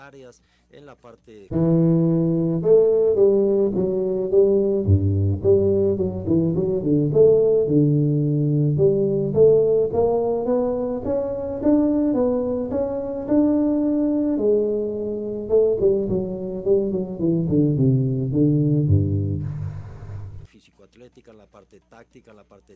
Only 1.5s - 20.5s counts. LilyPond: \new Staff \with { instrumentName = "tuba" } { \time 4/4 \tempo 4 = 107 e2 a4 g4 | fis4 g4 g,4 g4 | fis8 e8 fis8 d8 a4 d4~ | d4 g4 a4 ais4 |
b4 cis'4 d'4 b4 | cis'4 d'2 gis4~ | gis4 a8 g8 fis4 g8 fis8 | e8 d8 c4 d4 g,4 | }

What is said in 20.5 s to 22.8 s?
físico-atlética, en la parte táctica, en la parte